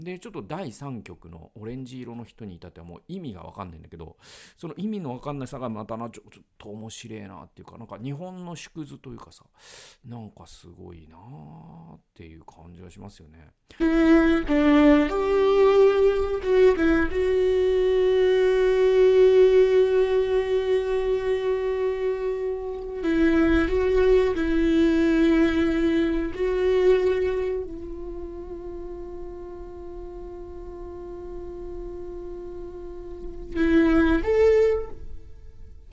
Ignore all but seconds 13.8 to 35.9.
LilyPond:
\new Staff \with { instrumentName = "viola" } { \time 4/4 \tempo 4 = 91 e'4 d'4 g'2 | fis'8 e'8 fis'2.~ | fis'1~ | fis'2 e'4 fis'4 |
e'2. fis'4~ | fis'4 f'2.~ | f'1~ | f'2 e'4 a'4 | }